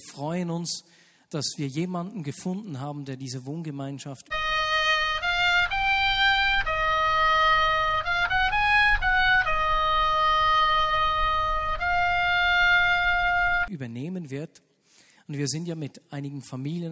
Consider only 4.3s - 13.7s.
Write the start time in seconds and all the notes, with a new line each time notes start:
4.30 D#5
5.21 F5
5.70 G5
6.65 D#5
8.04 F5
8.29 F#5
8.51 G#5
9.01 F#5
9.45 D#5
11.79 F5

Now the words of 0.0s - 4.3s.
freuen uns, dass wir jemanden gefunden haben, der diese Wohngemeinschaft